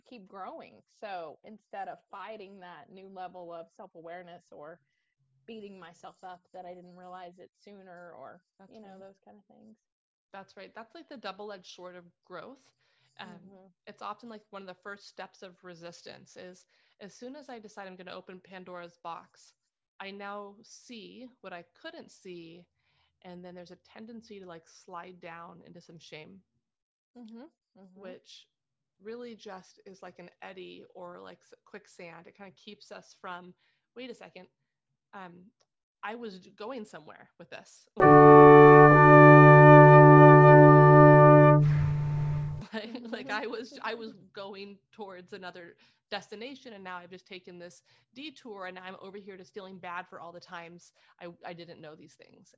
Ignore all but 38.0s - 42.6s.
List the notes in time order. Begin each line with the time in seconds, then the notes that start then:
38.00 D3 F#4 A4 D5
38.93 D4 F#4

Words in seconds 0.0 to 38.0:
to keep growing so instead of fighting that new level of self-awareness or beating myself up that i didn't realize it sooner or That's you know right. those kind of things that's right that's like the double-edged sword of growth um, mm-hmm. it's often like one of the first steps of resistance is as soon as i decide i'm going to open pandora's box i now see what i couldn't see and then there's a tendency to like slide down into some shame mm-hmm. Mm-hmm. which really just is like an eddy or like quicksand it kind of keeps us from wait a second um, I was going somewhere with this.